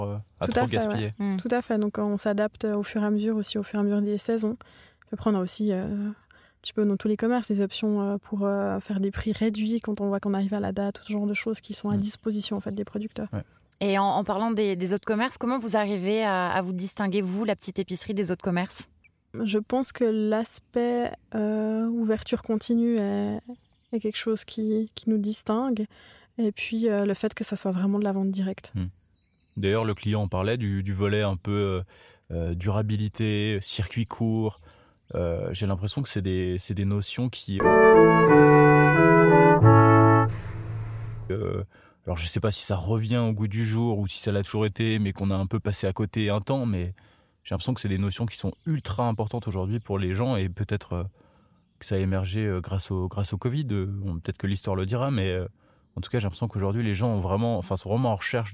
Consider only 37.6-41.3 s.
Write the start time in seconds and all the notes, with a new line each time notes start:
37.60 F#3 A3 A4 D5
37.93 E3 C#5
38.27 D3 F#4 B4
38.92 E3 E4 G#4
39.28 D4
39.59 A2 C#4 E4 A4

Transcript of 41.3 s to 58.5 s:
euh, alors, je sais pas si ça revient au goût du jour ou si ça l'a toujours été, mais qu'on a un peu passé à côté un temps, mais j'ai l'impression que c'est des notions qui sont ultra importantes aujourd'hui pour les gens et peut-être euh, que ça a émergé grâce au, grâce au Covid. Peut-être que l'histoire le dira, mais en tout cas, j'ai l'impression qu'aujourd'hui, les gens ont vraiment, enfin, sont vraiment en recherche